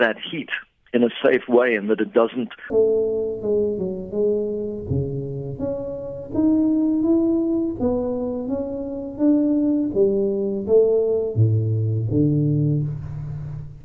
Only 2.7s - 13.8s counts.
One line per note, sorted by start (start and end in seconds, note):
2.70 3.42 A3
3.42 3.78 G#3
3.78 4.11 F#3
4.11 4.83 G#3
4.89 5.58 C#3
5.58 6.31 C#4
6.34 7.03 D#4
7.03 7.75 E4
7.79 8.48 B3
8.48 9.18 C#4
9.18 9.90 D4
9.94 10.66 G3
10.66 11.35 A3
11.35 12.07 A2
12.10 12.82 D3